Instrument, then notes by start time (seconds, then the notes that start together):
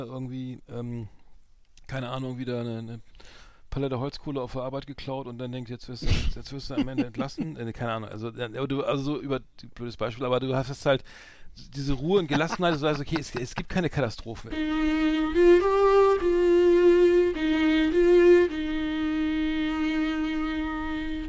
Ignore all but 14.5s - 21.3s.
viola
14.52 D#4
15.34 F4
15.60 G4
16.20 F4
17.35 D#4
17.92 F4
18.49 D#4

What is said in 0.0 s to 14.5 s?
Irgendwie, ähm, keine Ahnung, wieder eine, eine Palette Holzkohle auf der Arbeit geklaut und dann denkt, jetzt wirst du, jetzt, jetzt wirst du am Ende entlassen. Äh, keine Ahnung, also, äh, also so über blödes Beispiel, aber du hast jetzt halt diese Ruhe und Gelassenheit, du sagst, okay, es, es gibt keine Katastrophen.